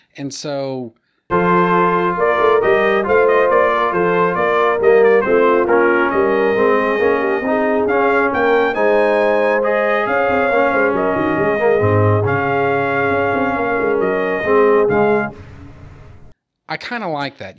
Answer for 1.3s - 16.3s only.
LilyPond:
<<
  \new Staff \with { instrumentName = "trumpet" } { \time 4/4 \tempo 4 = 137 c''2 d''4 dis''4 | f''8 dis''8 d''4 c''4 d''4 | dis''8 d''8 c''4 ais'4 dis''4~ | dis''2. f''4 |
g''4 gis''2 dis''4 | f''2 dis''2~ | dis''4 f''2.~ | f''4 dis''2 f''4 | }
  \new Staff \with { instrumentName = "horn" } { \time 4/4 a'2 ais'2 | c''4. ais'8 a'4 ais'4~ | ais'4 f'2 ais'4~ | ais'8 gis'4 g'8 gis'2 |
ais'4 c''2. | cis''4. c''8 ais'8 fis'8 gis'4~ | gis'1 | ais'2 gis'2 | }
  \new Staff \with { instrumentName = "trombone" } { \time 4/4 f'2. g'4 | f'1 | ais4 c'4 cis'2 | c'4 cis'4 dis'4 cis'4~ |
cis'4 dis'2 gis'4~ | gis'4 cis'2~ cis'8 ais8 | c'4 cis'2.~ | cis'2 c'4 gis4 | }
  \new Staff \with { instrumentName = "tuba" } { \time 4/4 f2 ais8 a8 g4 | a4 ais4 f4 ais4 | g4 a4 ais4 g4 | gis4 ais4 c'4 cis'4 |
ais4 gis2. | cis'8 c'8 ais8 gis8 fis8 dis8 gis4 | gis,4 cis2 cis'8 c'8 | ais8 gis8 fis4 gis4 cis4 | }
>>